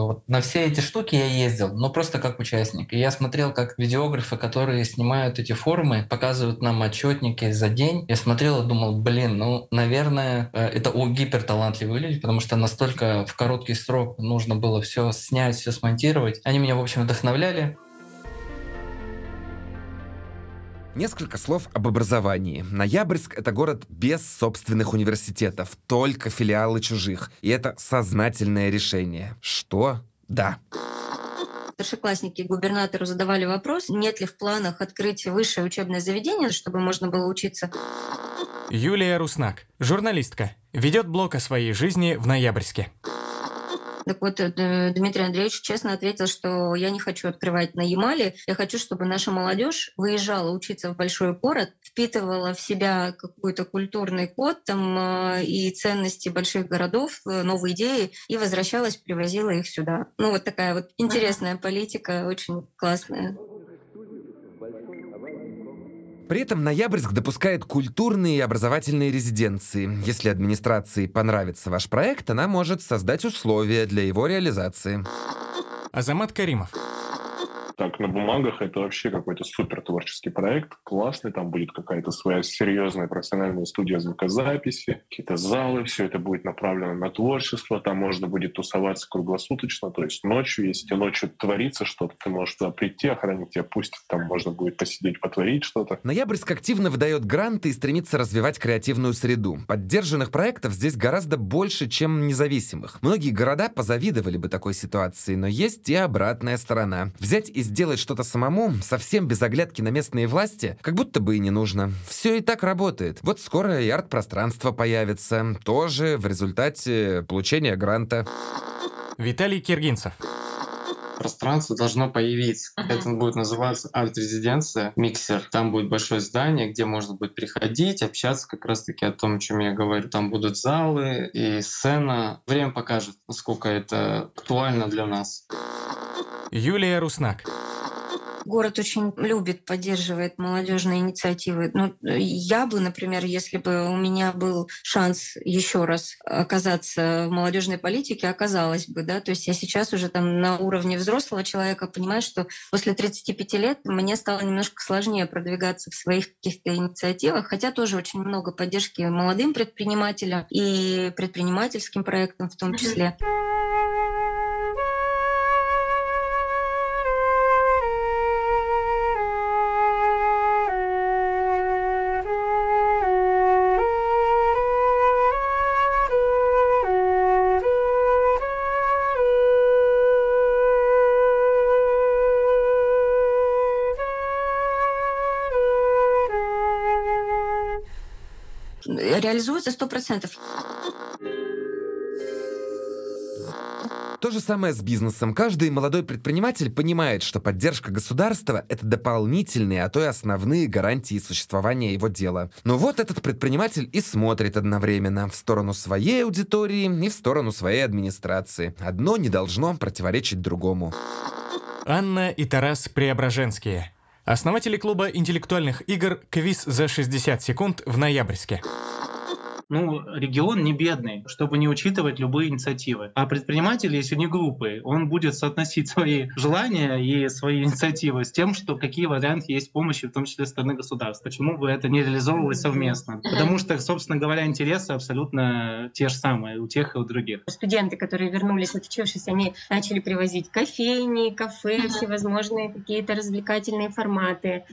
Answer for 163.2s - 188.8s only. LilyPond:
\new Staff \with { instrumentName = "flute" } { \time 4/4 \tempo 4 = 78 gis'2 cis''2~ | cis''4 c''4 ais'4.~ ais'16 gis'16~ | gis'4.~ gis'16 fis'2 gis'16~ | gis'8. fis'4 ais'4 b'4 cis''16~ |
cis''8. b'4 fis'4 b'4 cis''16~ | cis''8. b'2.~ b'16~ | b'2. cis''4~ | cis''4 b'4 gis'2 | }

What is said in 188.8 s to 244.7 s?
Реализуется сто процентов. То же самое с бизнесом. Каждый молодой предприниматель понимает, что поддержка государства– это дополнительные, а то и основные гарантии существования его дела. Но вот этот предприниматель и смотрит одновременно в сторону своей аудитории и в сторону своей администрации. Одно не должно противоречить другому. Анна и Тарас Преображенские. Основатели клуба интеллектуальных игр «Квиз за 60 секунд» в Ноябрьске. Ну, регион не бедный, чтобы не учитывать любые инициативы. А предприниматель, если не глупый, он будет соотносить свои желания и свои инициативы с тем, что какие варианты есть помощи, в том числе со стороны государства. Почему бы это не реализовывать совместно? Потому что, собственно говоря, интересы абсолютно те же самые у тех и у других. Студенты, которые вернулись отучившись, они начали привозить кофейни, кафе, всевозможные какие-то развлекательные форматы.